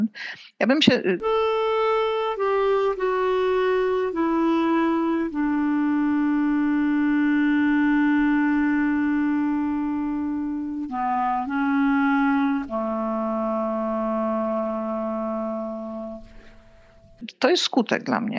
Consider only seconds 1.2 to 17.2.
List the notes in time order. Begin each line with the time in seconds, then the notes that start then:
1.20 A4
2.37 G4
2.96 F#4
4.13 E4
5.30 D4
10.89 B3
11.46 C#4
12.68 A3